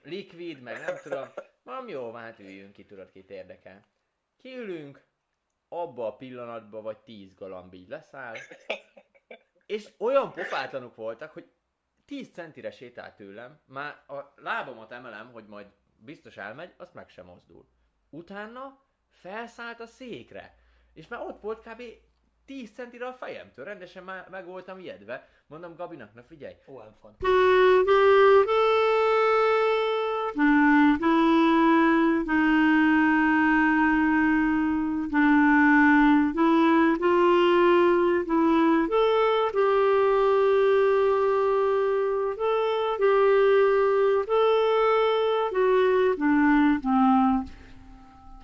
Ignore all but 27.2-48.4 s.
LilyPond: \new Staff \with { instrumentName = "clarinet" } { \time 4/4 \tempo 4 = 95 fis'4 g'4 a'2~ | a'4 d'4 e'2 | dis'1~ | dis'8 d'2 e'4 f'8~ |
f'4. e'4 a'4 g'8~ | g'1 | a'4 g'2 a'4~ | a'4 fis'4 d'4 c'4 | }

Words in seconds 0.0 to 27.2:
Likvid, meg nem tudom. Mondom, jó, hát üljünk ki, tudod, kit érdekel. Kiülünk, abba a pillanatban vagy tíz galamb így leszáll, És olyan pofátlanok voltak, hogy 10 centire sétált tőlem, már a lábamat emelem, hogy majd biztos elmegy, azt meg sem mozdul. Utána felszállt a székre, és már ott volt kb. 10 centire a fejemtől, rendesen már meg voltam ijedve. Mondom Gabinak, na figyelj, OM fan.